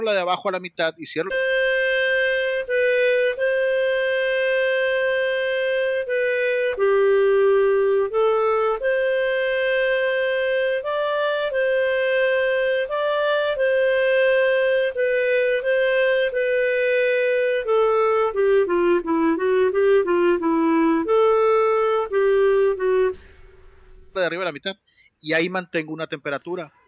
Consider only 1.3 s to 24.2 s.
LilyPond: \new Staff \with { instrumentName = "clarinet" } { \time 4/4 \tempo 4 = 88 c''2 b'4 c''4~ | c''2. b'4 | g'2 a'4 c''4~ | c''2 d''4 c''4~ |
c''4 d''4 c''2 | b'4 c''4 b'2 | a'4 g'8 f'8 e'8 fis'8 g'8 f'8 | e'4 a'4. g'4 fis'8 | }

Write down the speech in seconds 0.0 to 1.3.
la de abajo a la mitad y cierro